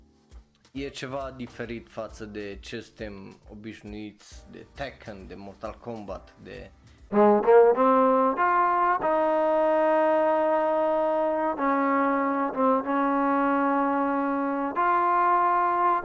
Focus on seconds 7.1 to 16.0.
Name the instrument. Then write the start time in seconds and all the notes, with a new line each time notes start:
trombone
7.12 G#3
7.43 A#3
7.74 C4
8.36 F4
9.02 D#4
11.57 C#4
12.53 C4
12.84 C#4
14.75 F4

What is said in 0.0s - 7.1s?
e ceva diferit față de ce suntem obișnuiți de Tekken, de Mortal Kombat, de